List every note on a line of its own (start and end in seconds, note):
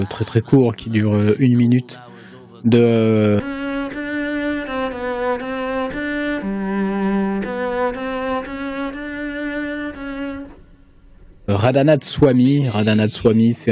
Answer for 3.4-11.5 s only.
3.40 3.90 C#4
3.93 4.67 D4
4.67 4.91 C4
4.91 5.40 B3
5.40 5.90 C4
5.93 6.41 D4
6.41 7.42 G3
7.44 7.94 B3
7.94 8.44 C4
8.45 8.93 C#4
8.93 9.94 D4
9.94 10.45 C#4